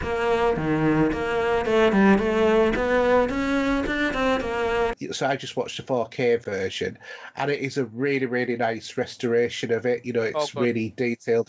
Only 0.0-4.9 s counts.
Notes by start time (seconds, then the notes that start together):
0.02 A#3
0.56 D#3
1.12 A#3
1.65 A3
1.92 G3
2.18 A3
2.75 B3
3.29 C#4
3.86 D4
4.13 C4
4.40 A#3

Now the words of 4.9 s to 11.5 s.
so I just watched the 4K version, and it is a really, really nice restoration of it. You know, it's Oh, really detailed.